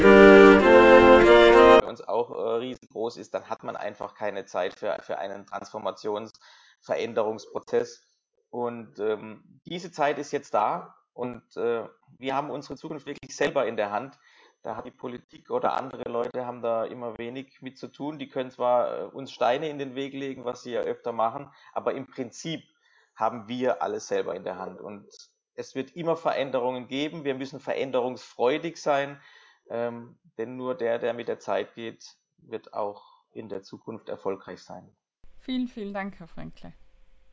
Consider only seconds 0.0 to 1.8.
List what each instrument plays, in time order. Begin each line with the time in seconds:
0.00 bassoon G3, cello D4, violin G4, clarinet A#4
0.59 bassoon A3, cello C4, violin F4, clarinet C5
1.22 cello A#3, bassoon A#3, clarinet D5
1.53 cello C4, clarinet D#5